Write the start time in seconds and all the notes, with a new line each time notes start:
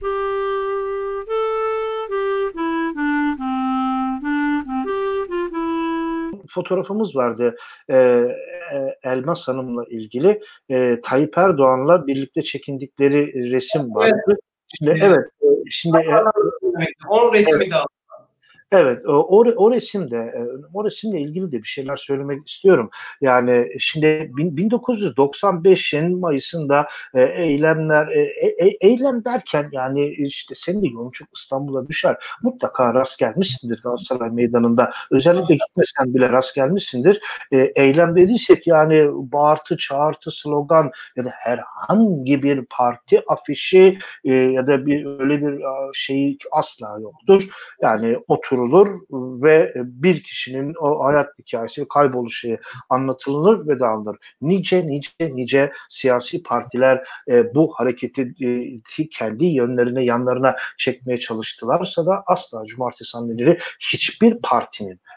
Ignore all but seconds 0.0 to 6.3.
0.01 G4
1.27 A4
2.09 G4
2.54 E4
2.94 D4
3.36 C4
4.20 D4
4.65 C4
4.85 G4
5.28 F4
5.50 E4